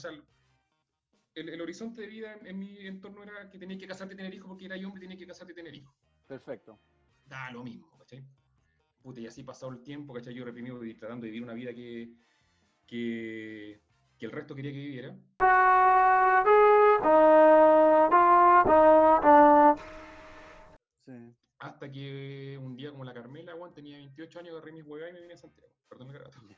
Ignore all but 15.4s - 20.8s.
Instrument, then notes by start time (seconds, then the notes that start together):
trombone
15.40 F#4
16.45 G#4
17.03 D#4
18.10 F4
18.67 D#4
19.22 D4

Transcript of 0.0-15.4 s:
sea, el, el horizonte de vida en, en mi entorno era que tenías que casarte y tener hijos porque era yo hombre, tenía que casarte y tener hijos. Perfecto. Da lo mismo, ¿cachai? Puta, y así pasado el tiempo, ¿cachai? Yo reprimido y tratando de vivir una vida que, que, que el resto quería que viviera.